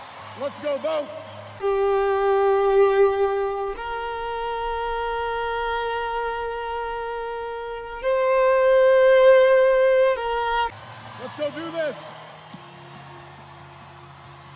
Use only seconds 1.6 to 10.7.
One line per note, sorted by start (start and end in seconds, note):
1.60 3.74 G4
3.76 8.02 A#4
8.02 10.16 C5
10.16 10.70 A#4